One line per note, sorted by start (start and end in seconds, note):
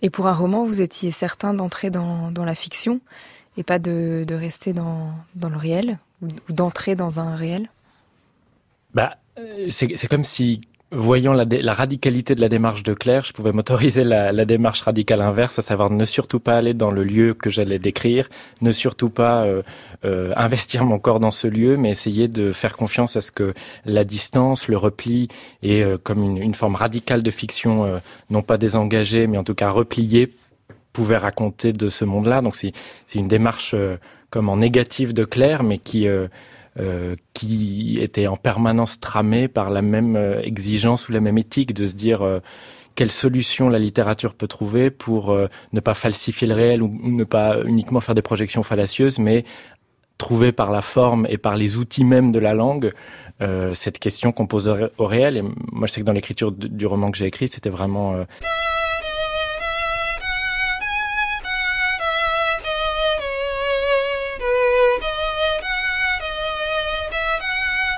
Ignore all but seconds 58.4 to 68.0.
58.43 59.01 E5
59.01 59.59 D#5
59.59 60.19 E5
60.20 60.80 F#5
60.80 61.40 G#5
61.44 61.99 F#5
61.99 62.59 E5
62.64 63.19 D#5
63.19 64.39 C#5
64.39 64.99 B4
65.01 65.61 D#5
65.61 66.19 F#5
66.19 67.09 D#5
67.11 67.40 E5
67.40 67.98 F#5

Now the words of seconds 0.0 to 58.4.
Et pour un roman, vous étiez certain d'entrer dans, dans la fiction et pas de, rester dans, dans, le réel ou, d'entrer dans un réel? Bah, c'est comme si voyant la, la, radicalité de la démarche de Claire, je pouvais m'autoriser la, la, démarche radicale inverse, à savoir ne surtout pas aller dans le lieu que j'allais décrire, ne surtout pas euh, euh, investir mon corps dans ce lieu, mais essayer de faire confiance à ce que la distance, le repli, et euh, comme une, une, forme radicale de fiction, euh, non pas désengagée, mais en tout cas repliée, pouvait raconter de ce monde-là. Donc c'est une démarche comme en négatif de Claire, mais qui euh, qui était en permanence tramé par la même euh, exigence ou la même éthique de se dire euh, quelle solution la littérature peut trouver pour ne pas falsifier le réel ou, ne pas uniquement faire des projections fallacieuses, mais trouver par la forme et par les outils même de la langue cette question qu'on pose au, réel. Et moi, je sais que dans l'écriture du roman que j'ai écrit, c'était vraiment,